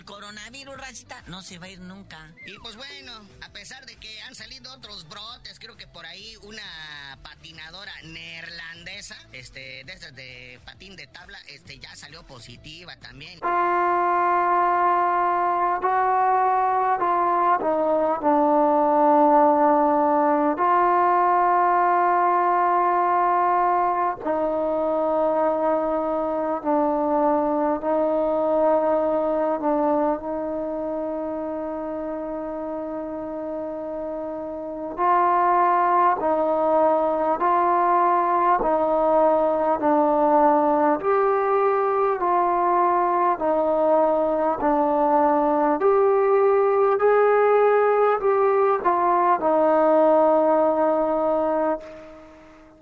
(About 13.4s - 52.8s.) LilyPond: \new Staff \with { instrumentName = "trombone" } { \time 4/4 \tempo 4 = 50 f'2 fis'4 f'8 dis'8 | d'2 f'2~ | f'4 dis'2 d'4 | dis'4. d'8 dis'2~ |
dis'2 f'4 dis'4 | f'4 dis'4 d'4 g'4 | f'4 dis'4 d'4 g'4 | gis'4 g'8 f'8 dis'2 | }